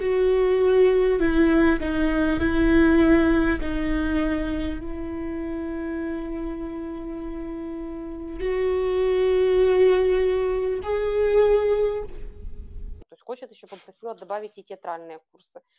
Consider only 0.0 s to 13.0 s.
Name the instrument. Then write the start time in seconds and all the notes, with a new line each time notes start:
viola
0.00 F#4
1.19 E4
1.80 D#4
2.39 E4
3.61 D#4
4.79 E4
8.39 F#4
10.82 G#4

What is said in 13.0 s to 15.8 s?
То есть хочет еще попросила добавить и театральные курсы.